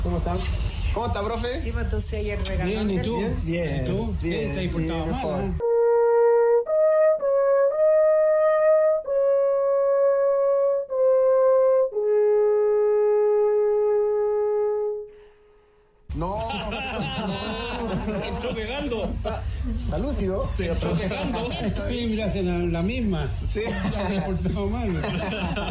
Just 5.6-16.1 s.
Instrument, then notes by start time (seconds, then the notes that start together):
horn
5.60 A#4
6.66 D#5
7.19 C#5
7.71 D#5
9.04 C#5
10.89 C5
11.92 G#4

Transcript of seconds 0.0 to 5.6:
¿Cómo estás? ¿Cómo está, profe? Sí, tú sí ayer regaló. Bien, ¿y tú? Bien, bien. ¿Y tú? Bien, ¿Te has sí, mal?